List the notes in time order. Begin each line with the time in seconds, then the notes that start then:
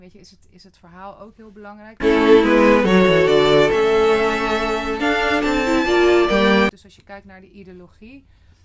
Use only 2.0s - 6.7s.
2.00 A3 C#4 E4 A4
2.43 G#3 B3 B4
2.82 F#3 F#4 A4 C#5
3.07 E3
3.26 D3 D5
3.70 A3 C#4 E5
4.99 D4 F5
5.41 C4 A5
5.66 E4
5.85 A#3 F4 D5
6.28 G3 A#3 G5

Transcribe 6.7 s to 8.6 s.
Dus als je kijkt naar de ideologie,